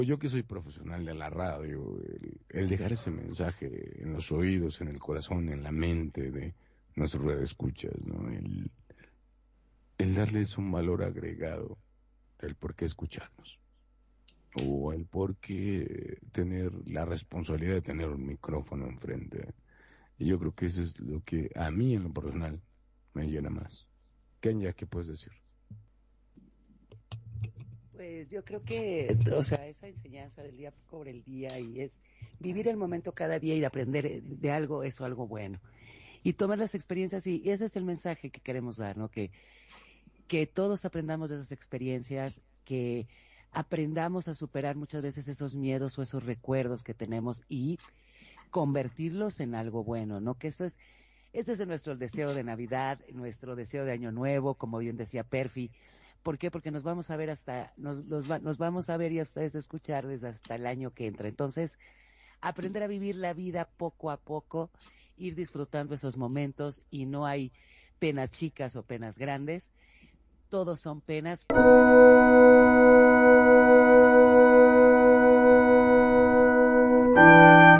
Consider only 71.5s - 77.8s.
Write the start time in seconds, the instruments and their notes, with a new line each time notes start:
71.50 trombone D#4, horn B4, trumpet F#5
71.56 tuba B3
77.15 tuba E3, trombone D4, trumpet G5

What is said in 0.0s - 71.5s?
yo que soy profesional de la radio, el, el dejar ese mensaje en los oídos, en el corazón, en la mente de nuestros redescuchas, ¿no? El, el darles un valor agregado, el por qué escucharnos. O el por qué tener la responsabilidad de tener un micrófono enfrente. Y yo creo que eso es lo que a mí en lo personal me llena más. Kenya, ¿qué puedes decir? Pues yo creo que, o sea, esa enseñanza del día por el día y es vivir el momento cada día y aprender de algo, eso algo bueno. Y tomar las experiencias y ese es el mensaje que queremos dar, ¿no? Que, que todos aprendamos de esas experiencias, que aprendamos a superar muchas veces esos miedos o esos recuerdos que tenemos y convertirlos en algo bueno, ¿no? Que eso es, ese es nuestro deseo de Navidad, nuestro deseo de Año Nuevo, como bien decía Perfi. ¿Por qué? Porque nos vamos a ver hasta, nos, nos, va- nos vamos a ver y a ustedes escuchar desde hasta el año que entra. Entonces, aprender a vivir la vida poco a poco, ir disfrutando esos momentos y no hay penas chicas o penas grandes. Todos son penas,